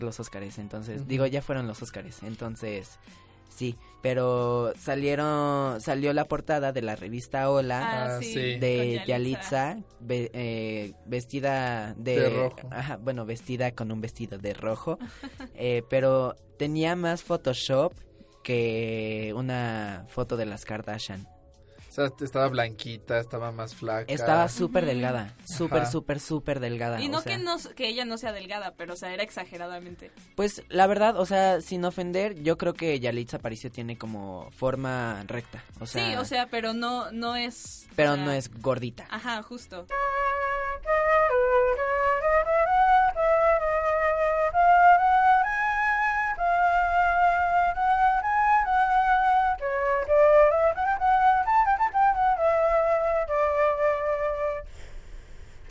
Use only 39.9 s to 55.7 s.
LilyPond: \new Staff \with { instrumentName = "flute" } { \time 4/4 \tempo 4 = 130 cis''2 dis''4 b'4 | cis''4 dis''8 e''8 fis''4 e''4 | dis''2 f''4 fis''4 | gis''2 f''2~ |
f''4 fis''4 gis''4 fis''4~ | fis''4 cis''4 d''4 e''8 fis''16 g''16 | fis''4 a''8 g''16 a''16 g''8 fis''8 e''4~ | e''4 d''2. | }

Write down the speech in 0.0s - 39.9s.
los Óscares, entonces, digo, ya fueron los Óscares, entonces... Sí, pero salieron, salió la portada de la revista Hola Ah, sí. sí. de Yalitza, ve- eh, vestida de, De rojo. Ajá, bueno, vestida con un vestido de rojo, eh, pero tenía más Photoshop que una foto de las Kardashian. O sea, estaba blanquita, estaba más flaca. Estaba súper delgada, súper, súper, súper delgada. Y o no sea. que, no que ella no sea delgada, pero o sea, era exageradamente. Pues la verdad, o sea, sin ofender, yo creo que Yalitza Aparicio tiene como forma recta. O sea, sí, o sea, pero no, no es... pero o sea, no es gordita. Ajá, justo.